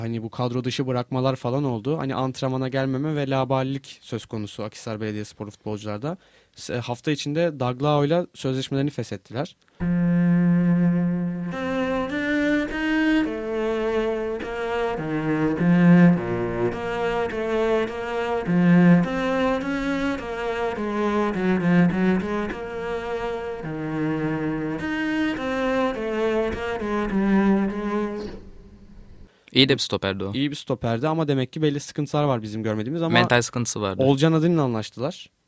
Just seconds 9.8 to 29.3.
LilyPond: \new Staff \with { instrumentName = "cello" } { \time 4/4 \tempo 4 = 104 f2. c'4 | d'4 dis'4 a2 | ais4 dis4 f4 ais,4 | ais4 a4 ais4 f4 |
c'4 cis'4 ais4 gis4 | fis8 f8 fis8 gis8 ais2 | dis2 dis'4 c'4 | a4 ais8 gis8 g4 gis4 | }